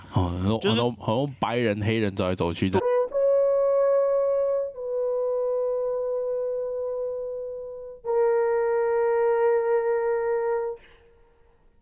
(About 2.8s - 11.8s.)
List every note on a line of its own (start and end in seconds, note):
2.80 3.08 B4
3.11 4.74 C#5
4.74 8.04 B4
8.04 10.79 A#4